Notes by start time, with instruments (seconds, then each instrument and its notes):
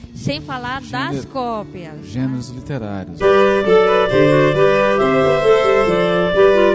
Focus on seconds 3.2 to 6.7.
3.20 tuba G3, clarinet G4 D5, violin B4
3.64 tuba F#3, violin A4, clarinet A4
3.86 violin B4
4.09 tuba D3, clarinet G4, violin C5
4.28 clarinet F#4
4.53 tuba G3, clarinet G4, violin B4
4.97 tuba C4, violin C5, clarinet E5
5.24 tuba B3
5.42 tuba A3, clarinet A4
5.63 tuba G3
5.86 tuba F3, clarinet D5
6.34 tuba G3, clarinet G4, violin B4
6.53 clarinet F4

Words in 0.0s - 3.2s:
sem falar das cópias. Gêneros literários.